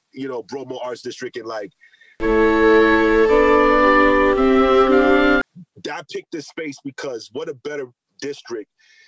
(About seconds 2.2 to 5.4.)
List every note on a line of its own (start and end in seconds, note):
2.20 3.28 A3
2.20 3.27 E4
2.20 3.81 A4
2.20 3.28 C#5
3.28 4.35 B3
3.28 4.35 D4
3.28 4.35 D5
3.81 5.41 G4
4.35 5.41 C4
4.35 4.88 C4
4.35 4.90 E5
4.88 5.41 D4
4.88 5.41 F5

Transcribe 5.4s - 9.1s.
I picked this space because what a better district